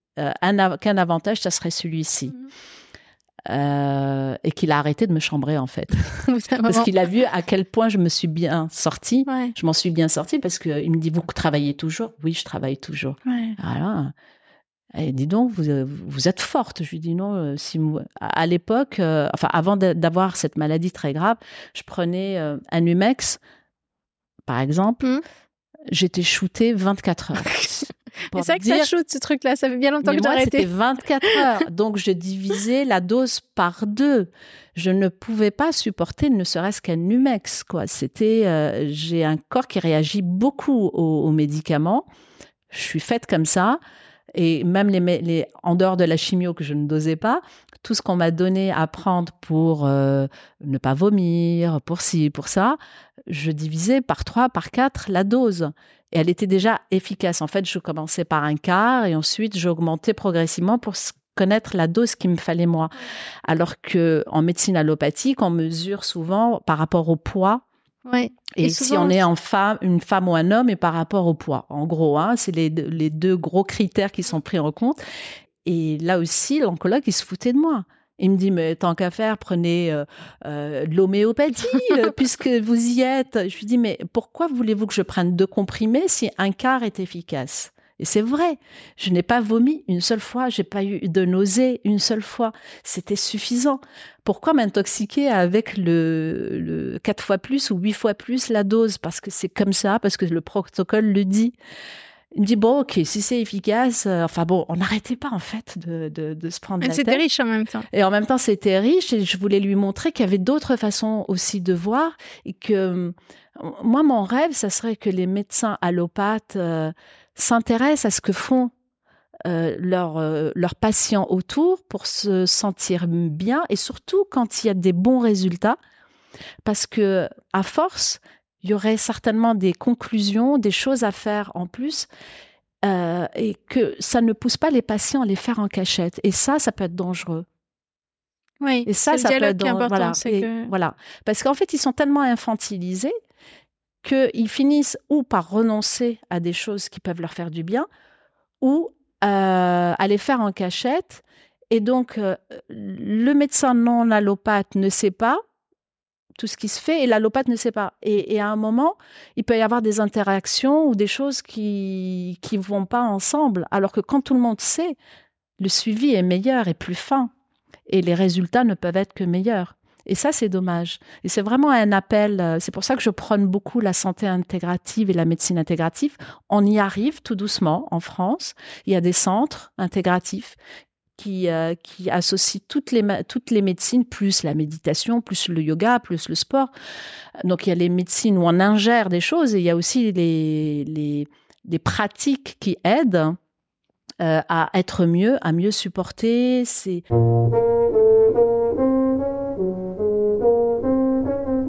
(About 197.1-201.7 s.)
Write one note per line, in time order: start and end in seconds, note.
197.10 197.51 A#2
197.51 197.92 A#3
197.92 198.33 A3
198.34 198.75 A#3
198.77 199.18 C4
199.18 199.56 C#4
199.56 199.97 F#3
199.97 200.39 G#3
200.40 200.82 A#3
200.82 201.24 C4
201.25 201.45 C#4
201.45 201.66 C4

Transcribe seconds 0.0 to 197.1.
euh, qu'un avantage, ça serait celui-ci. Mhm. Euh, et qu'il a arrêté de me chambrer en fait. Parce qu'il a vu à quel point je me suis bien sortie. Je m'en suis bien sortie parce qu'il me dit vous travaillez toujours? Oui je travaille toujours. Voilà. Et dis donc vous vous êtes forte. Je lui dis non euh, si à l'époque euh, enfin avant d'avoir cette maladie très grave je prenais un Numex par exemple. Mmh. j'étais shootée 24 heures C'est vrai que ça shoot ce truc-là, ça fait bien longtemps que j'ai arrêté. C'était 24 heures, donc je divisais la dose par deux. Je ne pouvais pas supporter ne serait-ce qu'un Numex, quoi. C'était, euh, j'ai un corps qui réagit beaucoup aux, médicaments. Je suis faite comme ça. Et même les, les, en dehors de la chimio que je ne dosais pas, tout ce qu'on m'a donné à prendre pour euh, ne pas vomir, pour ci, pour ça, je divisais par trois, par quatre la dose. Et elle était déjà efficace. En fait, je commençais par un quart et ensuite j'augmentais progressivement pour connaître la dose qu'il me fallait moi. Alors que en médecine allopathique, on mesure souvent par rapport au poids. Ouais. Et, si on est en femme, une femme ou un homme, et par rapport au poids. En gros, hein, c'est les, les deux gros critères qui sont pris en compte. Et là aussi, l'oncologue, il se foutait de moi. Il me dit, mais tant qu'à faire, prenez euh, euh, de l'homéopathie, euh, puisque vous y êtes. Je lui dis, mais pourquoi voulez-vous que je prenne deux comprimés si un quart est efficace? Et c'est vrai, je n'ai pas vomi une seule fois, j'ai pas eu de nausée une seule fois. C'était suffisant. Pourquoi m'intoxiquer avec le, le quatre fois plus ou huit fois plus la dose? Parce que c'est comme ça, parce que le protocole le dit. Il me dit bon ok si c'est efficace euh, enfin bon on n'arrêtait pas en fait de, de, de se prendre la tête. C'était riche en même temps. Et en même temps c'était riche et je voulais lui montrer qu'il y avait d'autres façons aussi de voir et que euh, moi mon rêve ça serait que les médecins allopathes euh, s'intéressent à ce que font euh, leurs leurs patients autour pour se sentir bien et surtout quand il y a des bons résultats parce que à force il y aurait certainement des conclusions, des choses à faire en plus, euh, et que ça ne pousse pas les patients à les faire en cachette. Et ça, ça peut être dangereux. Oui, et ça, ça peut être dangereux. Voilà, voilà, parce qu'en fait, ils sont tellement infantilisés qu'ils finissent ou par renoncer à des choses qui peuvent leur faire du bien, ou euh, à les faire en cachette. Et donc, euh, le médecin non allopathe ne sait pas, tout ce qui se fait et l'allopathe ne sait pas. Et, à un moment, il peut y avoir des interactions ou des choses qui qui vont pas ensemble. Alors que quand tout le monde sait, le suivi est meilleur et plus fin et les résultats ne peuvent être que meilleurs. Et ça, c'est dommage. Et c'est vraiment un appel. Euh, c'est pour ça que je prône beaucoup la santé intégrative et la médecine intégrative. On y arrive tout doucement en France. Il y a des centres intégratifs qui, euh, qui associe toutes les, toutes les médecines, plus la méditation, plus le yoga, plus le sport. Donc il y a les médecines où on ingère des choses et il y a aussi les, les, les pratiques qui aident euh, à être mieux, à mieux supporter